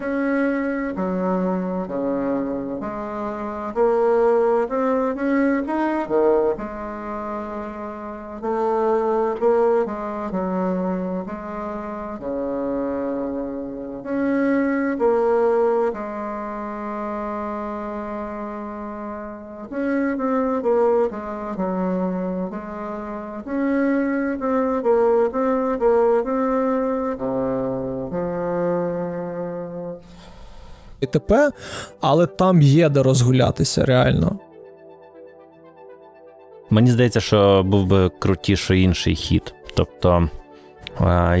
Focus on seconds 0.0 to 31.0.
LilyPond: \new Staff \with { instrumentName = "bassoon" } { \time 4/4 \tempo 4 = 64 cis'4 fis4 cis4 gis4 | ais4 c'8 cis'8 dis'8 dis8 gis4~ | gis4 a4 ais8 gis8 fis4 | gis4 cis2 cis'4 |
ais4 gis2.~ | gis4 cis'8 c'8 ais8 gis8 fis4 | gis4 cis'4 c'8 ais8 c'8 ais8 | c'4 c4 f2 | }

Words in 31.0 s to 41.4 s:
і т.п., але там є де розгулятися реально. Мені здається, що був би крутіший інший хід. Тобто, е,